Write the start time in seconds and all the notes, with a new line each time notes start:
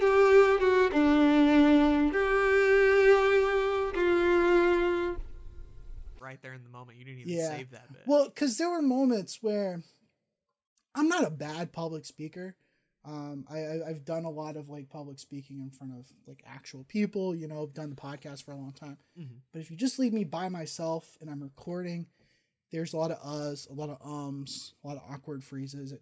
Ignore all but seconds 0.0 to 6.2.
0.00 G4
0.60 F#4
0.92 D4
2.12 G4
3.94 F4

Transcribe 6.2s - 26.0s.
right there in the moment. You didn't even yeah save that bit. well because there were moments where i'm not a bad public speaker um, I, I've done a lot of like public speaking in front of like actual people. You know, I've done the podcast for a long time. Mm-hmm. But if you just leave me by myself and I'm recording, there's a lot of uhs, a lot of ums, a lot of awkward freezes at